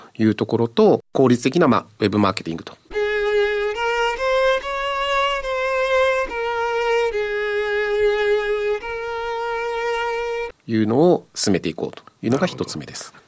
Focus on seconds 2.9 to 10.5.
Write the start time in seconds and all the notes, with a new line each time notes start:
2.93 G#4
3.74 A#4
4.17 C5
4.62 C#5
5.42 C5
6.29 A#4
7.11 G#4
8.80 A#4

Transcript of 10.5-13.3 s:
いうのを進めていこうというのが一つ目です。